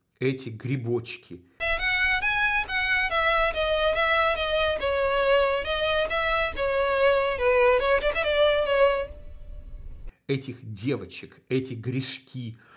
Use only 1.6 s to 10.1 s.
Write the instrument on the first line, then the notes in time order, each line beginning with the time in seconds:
violin
1.60 E5
1.79 F#5
2.21 G#5
2.68 F#5
3.10 E5
3.53 D#5
3.95 E5
4.35 D#5
4.80 C#5
5.64 D#5
6.09 E5
6.56 C#5
7.38 B4
7.79 C#5
8.01 D5
8.14 E5
8.23 D5
8.65 C#5